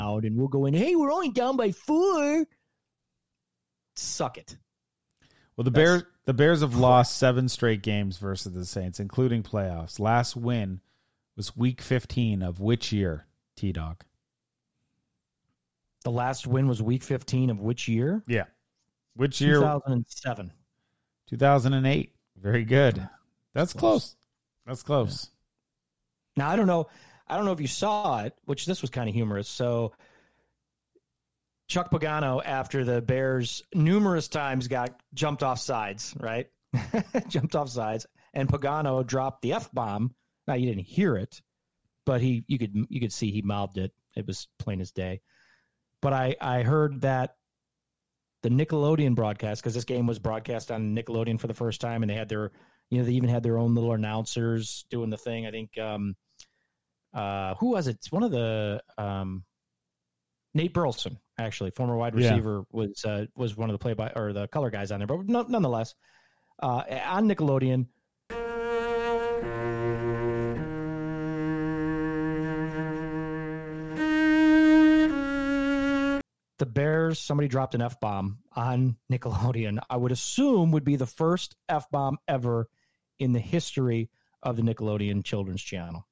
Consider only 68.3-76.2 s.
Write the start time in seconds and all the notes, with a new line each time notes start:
68.30 A#3
69.42 A#2
70.57 D#3
73.97 D#4
75.09 C#4